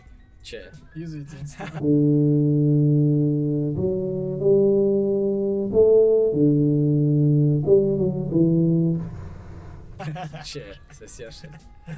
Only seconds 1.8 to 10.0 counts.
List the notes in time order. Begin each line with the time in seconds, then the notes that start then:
1.80 D3
3.76 F#3
4.40 G3
5.72 A3
6.32 D3
7.65 G3
7.97 F#3
8.31 E3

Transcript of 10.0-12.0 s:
чая, сосяшь.